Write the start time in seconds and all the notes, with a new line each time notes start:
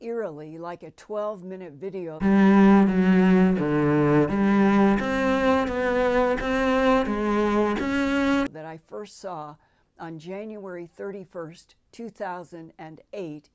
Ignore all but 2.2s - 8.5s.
2.21 G3
2.87 F#3
3.59 D3
4.28 G3
4.99 C4
5.67 B3
6.40 C4
7.06 G#3
7.79 C#4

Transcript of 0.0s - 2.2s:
eerily like a 12 minute video